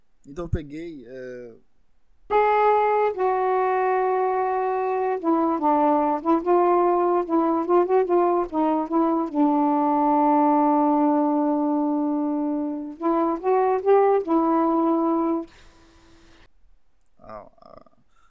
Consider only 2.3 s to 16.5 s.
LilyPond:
\new Staff \with { instrumentName = "saxophone" } { \time 4/4 \tempo 4 = 146 gis'2 fis'2~ | fis'2. e'4 | d'4. e'8 f'2 | e'4 f'8 fis'8 f'4 dis'4 |
e'4 d'2.~ | d'1~ | d'2 e'4 fis'4 | g'4 e'2. | }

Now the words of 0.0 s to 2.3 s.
Então eu peguei é,